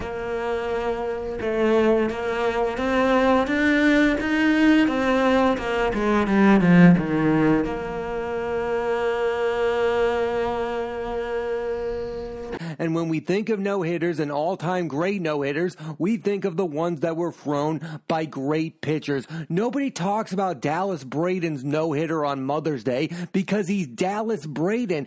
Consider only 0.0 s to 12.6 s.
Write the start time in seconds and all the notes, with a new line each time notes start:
0.00 A#3
1.40 A3
2.09 A#3
2.77 C4
3.47 D4
4.20 D#4
4.87 C4
5.57 A#3
5.93 G#3
6.27 G3
6.61 F3
6.97 D#3
7.64 A#3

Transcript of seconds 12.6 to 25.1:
And when we think of no hitters and all time great no hitters, we think of the ones that were thrown by great pitchers. Nobody talks about Dallas Braden's no hitter on Mother's Day because he's Dallas Braden.